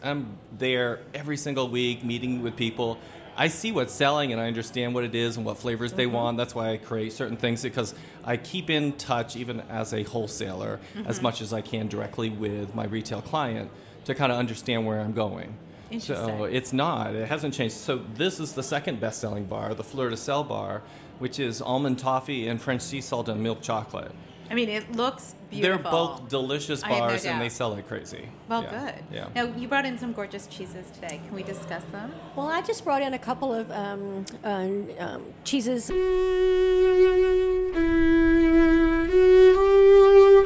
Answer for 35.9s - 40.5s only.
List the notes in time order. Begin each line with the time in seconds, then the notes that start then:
35.90 F#4
37.74 E4
39.09 F#4
39.54 G4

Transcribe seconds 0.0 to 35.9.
I'm there every single week meeting with people. I see what's selling and I understand what it is and what flavors they Mm-hmm. want. That's why I create certain things because I keep in touch, even as a wholesaler, as Mm-hmm. much as I can directly with my retail client to kind of understand where I'm going. So it's not. It hasn't changed. So this is the second best-selling bar, the Fleur de Sel bar, which is almond toffee and French sea salt and milk chocolate. I mean, it looks beautiful. They're both delicious I have no bars and they sell like crazy. Well, Yeah. good. Yeah. Now, you brought in some gorgeous cheeses today. Can we discuss them? Well, I just brought in a couple of um, uh, um, cheeses.